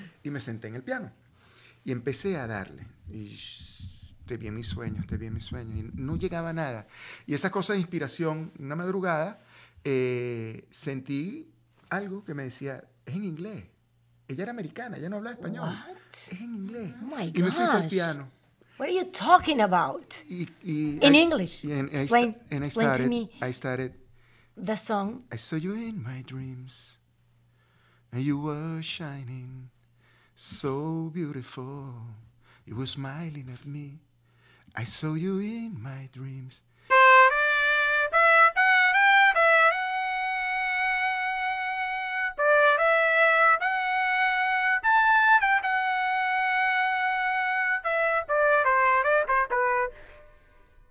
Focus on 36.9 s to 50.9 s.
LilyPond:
\new Staff \with { instrumentName = "trumpet" } { \time 4/4 \tempo 4 = 148 c''4 d''2 e''4 | fis''4 g''4 e''4 fis''4~ | fis''1~ | fis''4. d''4 e''4.~ |
e''8 fis''2. a''8~ | a''4 g''8 fis''2~ fis''8~ | fis''2. e''4 | d''4 c''4 d''8 c''8 b'4 | }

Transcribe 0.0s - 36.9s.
Y me senté en el piano. Y empecé a darle. Y te vi en mis sueños, te vi en mis sueños. Y no llegaba nada. Y esa cosa de inspiración, una madrugada, eh, sentí algo que me decía, es en inglés. Ella era americana, ella no hablaba español. What? Es en inglés. Oh y me fui gosh. piano. What are you talking about? Y, y In I- English. and I Explain- sta- and I explain to started, me. I started, The song. I saw you in my dreams, and you were shining so beautiful. You were smiling at me. I saw you in my dreams,